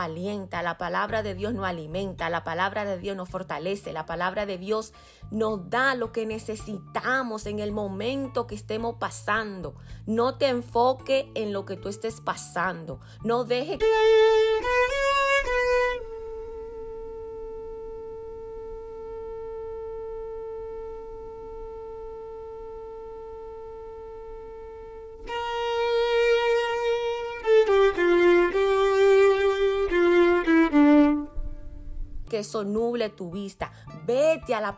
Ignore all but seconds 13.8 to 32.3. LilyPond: \new Staff \with { instrumentName = "violin" } { \time 4/4 \tempo 4 = 110 a'4. b'8 cis''4 b'4 | a'1~ | a'1~ | a'1~ |
a'1~ | a'4 ais'2.~ | ais'4 a'8 g'8 f'4 g'4~ | g'4. f'4 e'8 d'4 | }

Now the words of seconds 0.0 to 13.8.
alienta, la palabra de Dios no alimenta, la palabra de Dios nos fortalece, la palabra de Dios nos da lo que necesitamos en el momento que estemos pasando. No te enfoque en lo que tú estés pasando, no deje